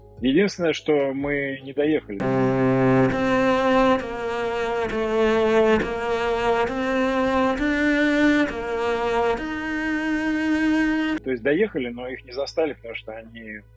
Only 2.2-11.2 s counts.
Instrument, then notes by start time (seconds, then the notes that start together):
cello
2.20 C3
3.12 C4
4.00 A#3
4.90 A3
5.82 A#3
6.68 C4
7.58 D4
8.48 A#3
9.38 D#4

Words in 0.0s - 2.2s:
Единственное, что мы не доехали.